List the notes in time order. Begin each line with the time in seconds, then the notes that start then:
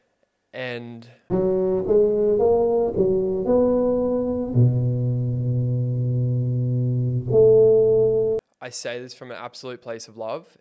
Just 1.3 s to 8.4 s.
1.30 F#3
1.87 G#3
2.39 A#3
2.97 F#3
3.45 B3
4.54 B2
7.30 A3